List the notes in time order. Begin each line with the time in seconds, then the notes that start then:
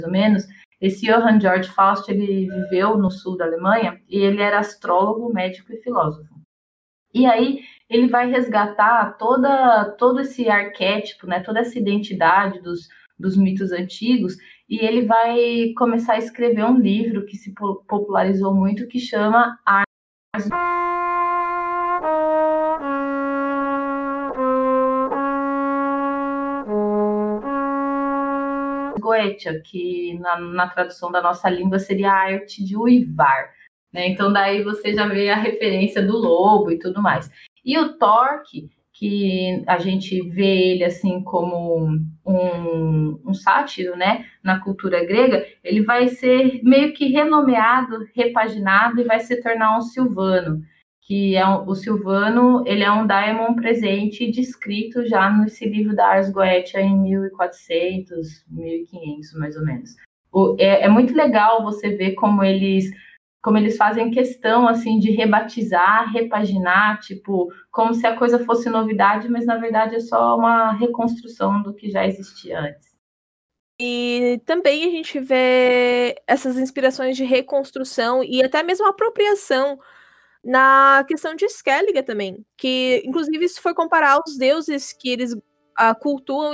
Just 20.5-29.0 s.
20.50 F4
22.02 D#4
22.79 C#4
24.34 C4
25.12 C#4
26.65 G#3
27.41 C#4